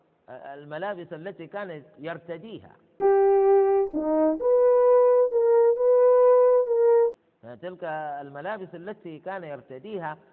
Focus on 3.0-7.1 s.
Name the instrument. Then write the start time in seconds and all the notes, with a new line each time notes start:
horn
3.00 G4
3.93 D#4
4.40 B4
5.31 A#4
5.76 B4
6.66 A#4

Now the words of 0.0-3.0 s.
الملابس التي كان يرتديها.